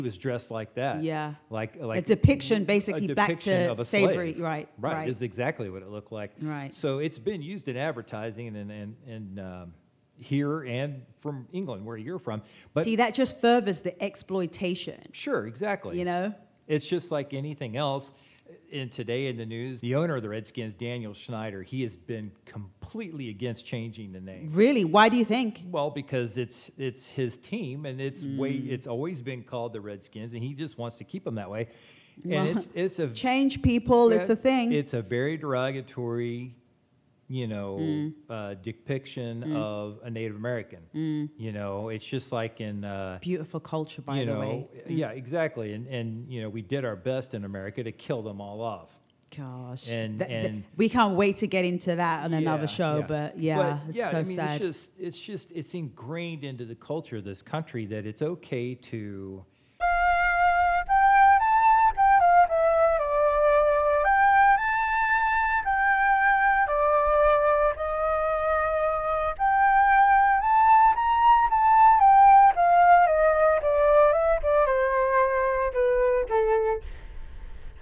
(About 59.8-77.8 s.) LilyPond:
\new Staff \with { instrumentName = "flute" } { \time 4/4 \tempo 4 = 113 f''2 g''4 a''4 | g''8 f''8 e''4 d''2 | g''4 a''2 g''4~ | g''4 d''2 dis''4~ |
dis''2 g''2 | a''4 ais''4 a''4 g''4 | f''4 dis''4 d''4 e''8 d''8 | c''2 b'4 a'4 | }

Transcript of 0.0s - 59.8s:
was dressed like that. Yeah. like like a depiction, basically, a back depiction to of a slavery. slave. Right, Right, right. is exactly what it looked like. Right. So it's been used in advertising and and and um, here and from England, where you're from. But See, that just furthers the exploitation. sure, exactly. You know? it's just like anything else. In today in the news, the owner of the Redskins, Daniel Snyder, he has been completely against changing the name. Really? Why do you think? Well, because it's it's his team, and it's way Mm. it's always been called the Redskins, and he just wants to keep them that way. And Well, it's it's a Change people, it's a thing. It's a very derogatory, you know, Mm. uh, depiction of a Native American. Mm. You know, it's just like in, uh, Beautiful culture, by you the know, way. Mm. yeah, exactly. And and you know, we did our best in America to kill them all off. Gosh. And- Th- th- we can't wait to get into that on another Yeah, show, yeah. but yeah, But, it's yeah, so I mean, sad. It's just, it's just, it's ingrained into the culture of this country that it's okay to,